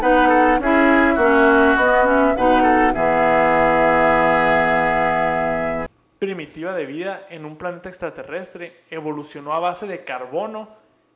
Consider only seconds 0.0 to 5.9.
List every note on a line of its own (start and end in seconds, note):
0.00 0.58 B3
0.00 0.59 D#4
0.00 0.28 B4
0.00 0.59 F#5
0.28 0.57 A4
0.58 1.17 C#4
0.58 1.19 E4
0.58 1.14 G#4
0.58 1.77 E5
1.14 1.75 A#3
1.14 1.78 C#4
1.14 2.32 F#4
1.76 2.34 B3
1.76 2.04 B3
1.76 2.06 D#5
2.04 2.33 C#4
2.04 2.35 E5
2.35 2.94 B2
2.35 2.93 D#4
2.35 2.62 B4
2.35 2.93 F#5
2.62 2.92 A4
2.93 5.86 E3
2.93 5.86 B3
2.93 5.86 G#4
2.93 5.86 E5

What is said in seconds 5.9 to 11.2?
primitiva de vida en un planeta extraterrestre evolucionó a base de carbono